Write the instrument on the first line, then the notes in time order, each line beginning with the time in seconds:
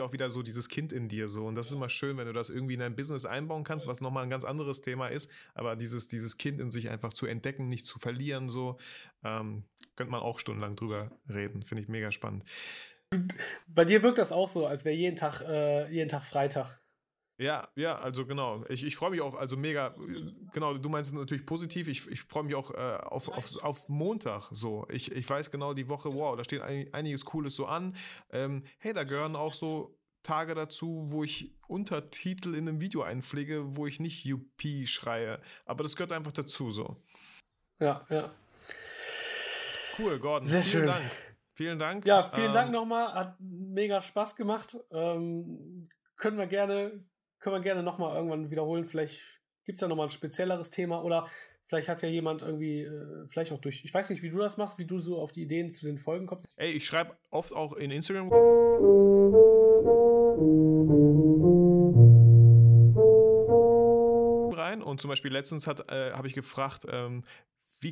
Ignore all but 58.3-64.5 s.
tuba
58.30 A#3
58.81 G3
59.31 A3
59.85 A#3
60.36 D#3
60.88 D3
61.14 D#3
61.42 F3
61.93 A#2
62.96 A3
63.48 A#3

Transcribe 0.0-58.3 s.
auch wieder so dieses Kind in dir so und das ist immer schön, wenn du das irgendwie in dein Business einbauen kannst, was nochmal ein ganz anderes Thema ist, aber dieses, dieses Kind in sich einfach zu entdecken, nicht zu verlieren, so, ähm, könnte man auch stundenlang drüber reden, finde ich mega spannend. Bei dir wirkt das auch so, als wäre jeden Tag, äh, jeden Tag Freitag. Ja, ja, also genau. Ich, ich freue mich auch, also mega, genau, du meinst es natürlich positiv. Ich, ich freue mich auch äh, auf, auf, auf Montag so. Ich, ich weiß genau die Woche, wow, da steht ein, einiges Cooles so an. Ähm, hey, da gehören auch so Tage dazu, wo ich Untertitel in einem Video einpflege, wo ich nicht UP schreie. Aber das gehört einfach dazu so. Ja, ja. Cool, Gordon. Sehr vielen schön. Dank. Vielen Dank. Ja, vielen ähm, Dank nochmal. Hat mega Spaß gemacht. Ähm, können wir gerne, können wir gerne nochmal irgendwann wiederholen. Vielleicht gibt es ja nochmal ein spezielleres Thema oder vielleicht hat ja jemand irgendwie, äh, vielleicht auch durch, ich weiß nicht, wie du das machst, wie du so auf die Ideen zu den Folgen kommst. Ey, ich schreibe oft auch in Instagram